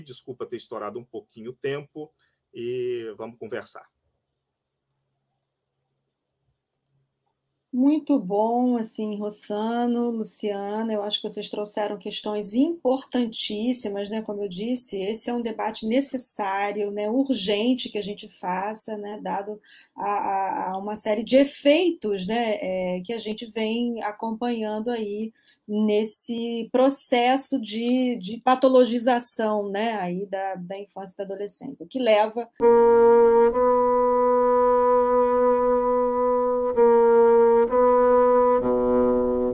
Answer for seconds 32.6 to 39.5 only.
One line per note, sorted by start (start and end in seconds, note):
32.60 33.51 A#3
33.51 36.74 B3
36.75 37.67 A#3
37.68 38.60 B3
38.60 39.53 B2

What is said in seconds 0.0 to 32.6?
desculpa ter estourado um pouquinho o tempo e vamos conversar. Muito bom, assim, Rossano, Luciana, eu acho que vocês trouxeram questões importantíssimas, né? Como eu disse, esse é um debate necessário, né? Urgente que a gente faça, né? Dado a, a uma série de efeitos, né? É, que a gente vem acompanhando aí nesse processo de, de patologização, né? Aí da, da infância e da adolescência, que leva